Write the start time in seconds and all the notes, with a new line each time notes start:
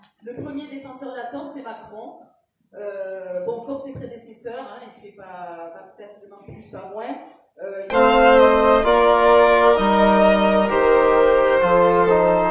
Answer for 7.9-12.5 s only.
7.90 A3 C4 C5 F5
8.38 D#5
8.83 A#3 F4 A#4 D5
9.75 G3 D#4 D#5
10.69 D#3 G4 C5
11.61 F3 F4 A4
12.09 D#4